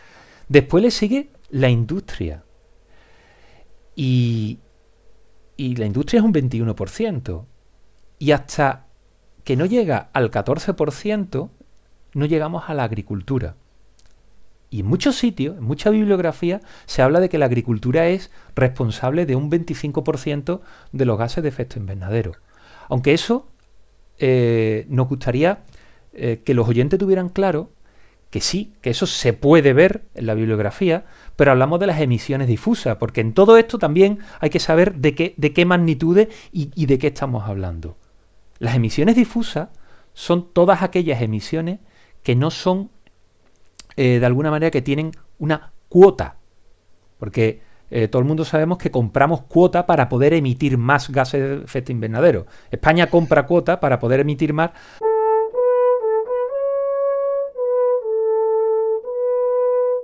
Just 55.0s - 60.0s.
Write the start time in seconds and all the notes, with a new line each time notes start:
55.01 A4
55.53 B4
56.00 A4
56.26 B4
56.49 C#5
57.54 B4
58.01 A4
59.03 B4